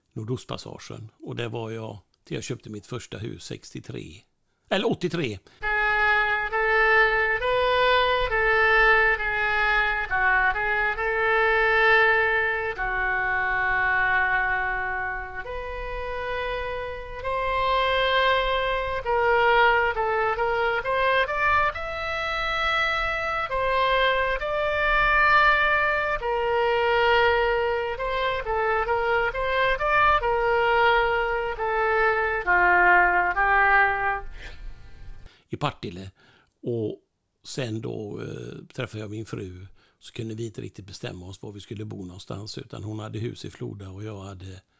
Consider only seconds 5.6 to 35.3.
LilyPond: \new Staff \with { instrumentName = "oboe" } { \time 4/4 \tempo 4 = 67 gis'4 a'4 b'4 a'4 | gis'4 fis'8 gis'8 a'2 | fis'2. b'4~ | b'4 c''2 ais'4 |
a'8 ais'8 c''8 d''8 e''2 | c''4 d''2 ais'4~ | ais'4 c''8 a'8 ais'8 c''8 d''8 ais'8~ | ais'4 a'4 f'4 g'4 | }